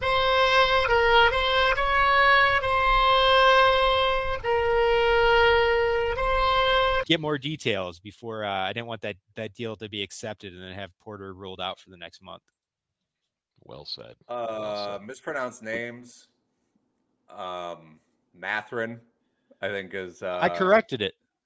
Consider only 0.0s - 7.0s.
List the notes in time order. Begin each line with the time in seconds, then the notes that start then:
0.01 C5
0.88 A#4
1.31 C5
1.76 C#5
2.61 C5
4.44 A#4
6.16 C5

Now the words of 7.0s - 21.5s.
get more details before uh, I didn't want that that deal to be accepted and then have Porter ruled out for the next month. Well said. Uh, well said. mispronounced names. Um, Mathurin, I think is. Uh, I corrected it.